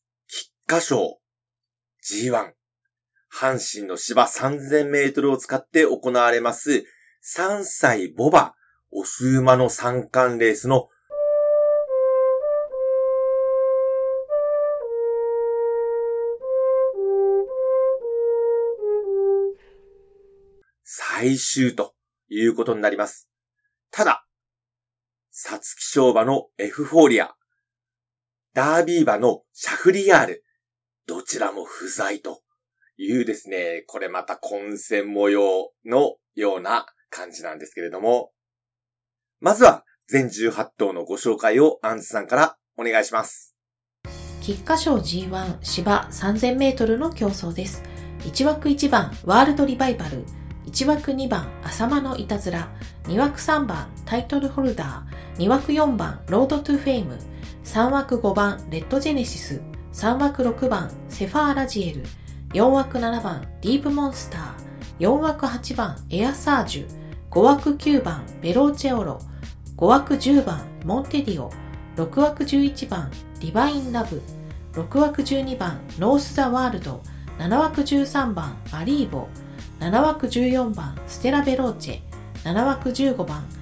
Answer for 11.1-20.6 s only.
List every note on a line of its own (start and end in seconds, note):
11.10 11.87 D5
11.87 12.40 C5
12.41 12.67 D5
12.70 14.28 C5
14.28 14.80 D5
14.80 16.40 A#4
16.40 16.93 C5
16.93 17.46 G4
17.47 18.00 C5
18.01 18.78 A#4
18.78 19.02 G#4
19.02 19.55 G4